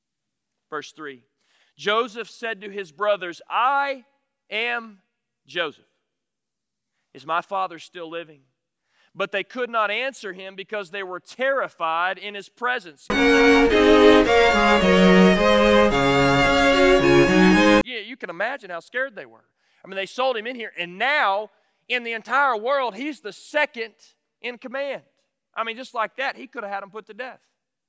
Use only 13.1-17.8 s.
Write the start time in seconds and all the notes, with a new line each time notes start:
13.10 A#3 C#4 F#5
13.17 A#4
13.70 C4 D#4 G#4 D#5
14.24 A#3 A#4 C#5 F5
14.53 G#3 G#4
14.80 F#3 A#4 D#5
15.34 G#3 G#4 C5
15.90 C#3 C#5 F5
16.45 C#4
16.72 F#4
17.00 C#3 F4 G#5
17.27 F#3 D#4
17.54 G#3 C5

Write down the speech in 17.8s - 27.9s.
Yeah, you can imagine how scared they were. I mean, they sold him in here, and now in the entire world, he's the second in command. I mean, just like that, he could have had them put to death.